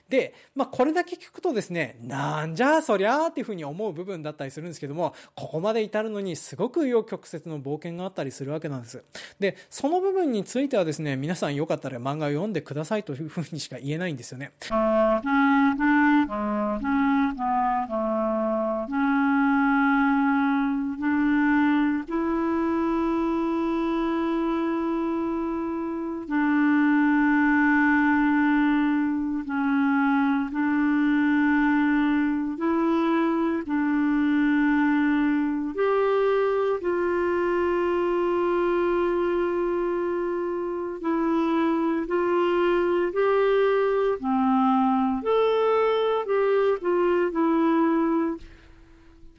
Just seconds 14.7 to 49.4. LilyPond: \new Staff \with { instrumentName = "clarinet" } { \time 4/4 \tempo 4 = 57 a8 cis'8 d'8 gis8 cis'8 b8 a4 | cis'2 d'4 e'4~ | e'2. d'4~ | d'2 cis'4 d'4~ |
d'4 e'4 d'2 | g'4 f'2.~ | f'4 e'4 f'4 g'4 | c'4 a'4 g'8 f'8 e'4 | }